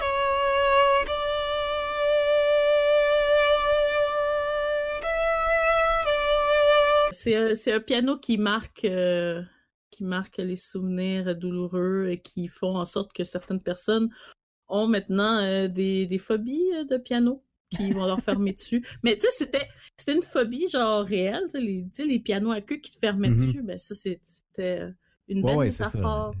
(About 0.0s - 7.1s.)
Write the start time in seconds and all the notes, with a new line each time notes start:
0.00 C#5
1.07 D5
5.02 E5
6.05 D5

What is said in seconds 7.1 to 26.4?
c'est un, c'est un piano qui marque, euh, qui marque les souvenirs douloureux et qui font en sorte que certaines personnes ont maintenant euh, des, des phobies euh, de piano qui vont leur fermer dessus. Mais tu sais, c'était c'était une phobie genre réelle, tu sais, les, les pianos à queue qui te fermaient Mhm. dessus. Ben ça, c'est- c'était une belle ouais, métaphore